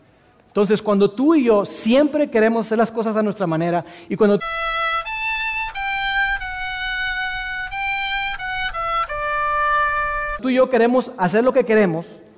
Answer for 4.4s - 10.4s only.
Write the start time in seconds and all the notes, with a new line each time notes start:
4.40 E5
5.05 A5
5.74 G5
6.39 F#5
7.70 G5
8.38 F#5
8.73 E5
9.08 D5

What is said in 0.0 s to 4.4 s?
Entonces, cuando tú y yo siempre queremos hacer las cosas a nuestra manera y cuando